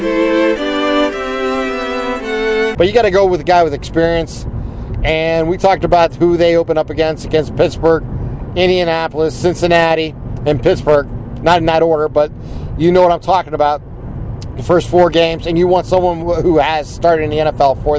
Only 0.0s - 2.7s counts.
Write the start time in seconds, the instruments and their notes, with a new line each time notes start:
0.00 cello A3, viola E4, violin A4 C5
0.56 cello B3, viola D4, violin G4 D5
1.11 viola C4, cello C4, violin E5
1.67 cello B3
2.19 cello A3, violin A4 F#5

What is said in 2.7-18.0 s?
but you got to go with a guy with experience. And we talked about who they open up against against Pittsburgh, Indianapolis, Cincinnati, and Pittsburgh. Not in that order, but you know what I'm talking about the first four games, and you want someone who has started in the NFL for